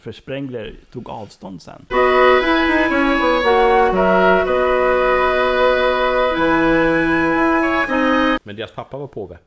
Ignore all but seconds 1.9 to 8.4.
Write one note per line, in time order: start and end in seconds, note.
1.90 2.41 B3
1.90 2.41 F#4
1.90 2.89 B4
1.90 2.40 D#5
2.40 2.66 E4
2.40 3.43 E4
2.40 3.42 G#5
2.68 2.89 D#4
2.89 3.15 C#4
2.89 3.91 C#5
3.20 3.42 B3
3.42 3.91 A#3
3.42 6.30 F#4
3.42 3.93 F#5
3.91 4.41 F#3
3.91 4.45 A#4
3.91 4.45 E5
4.45 6.36 B3
4.45 7.61 B4
4.45 6.35 D#5
6.30 7.83 E4
6.30 8.38 G#5
6.36 7.34 E3
7.34 7.85 E4
7.61 7.87 C#5
7.87 8.38 C4
7.87 8.38 D#4
7.87 8.38 D#5